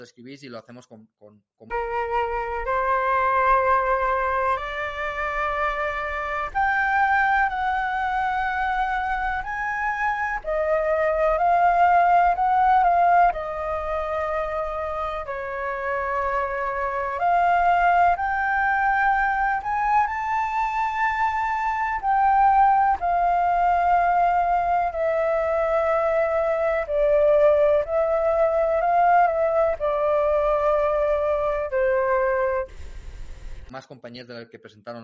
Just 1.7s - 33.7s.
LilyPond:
\new Staff \with { instrumentName = "flute" } { \time 4/4 \tempo 4 = 62 ais'4 c''2 d''4~ | d''4 g''4 fis''2 | gis''4 dis''4 f''4 fis''8 f''8 | dis''2 cis''2 |
f''4 g''4. gis''8 a''4~ | a''4 g''4 f''2 | e''2 d''4 e''4 | f''8 e''8 d''2 c''4 | }